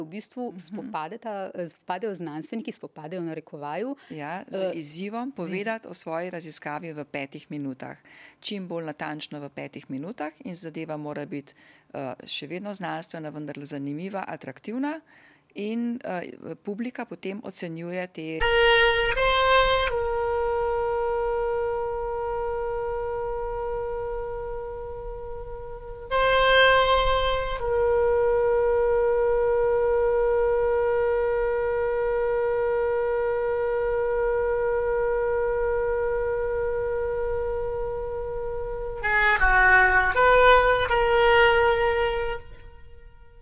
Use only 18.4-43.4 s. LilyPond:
\new Staff \with { instrumentName = "oboe" } { \time 4/4 \tempo 4 = 80 ais'4 c''4 ais'2~ | ais'1~ | ais'2~ ais'16 c''4.~ c''16~ | c''16 ais'2.~ ais'8.~ |
ais'1~ | ais'1~ | ais'2.~ ais'8 gis'8 | fis'4 b'4 ais'2 | }